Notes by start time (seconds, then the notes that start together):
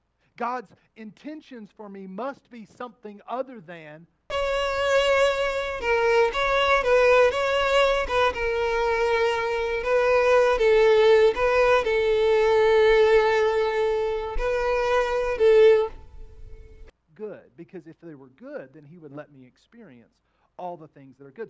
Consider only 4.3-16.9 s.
4.30 C#5
5.80 A#4
6.33 C#5
6.83 B4
7.31 C#5
8.07 B4
8.33 A#4
9.83 B4
10.58 A4
11.35 B4
11.84 A4
14.38 B4
15.38 A4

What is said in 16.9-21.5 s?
good, because if they were good, then He would let me experience all the things that are good.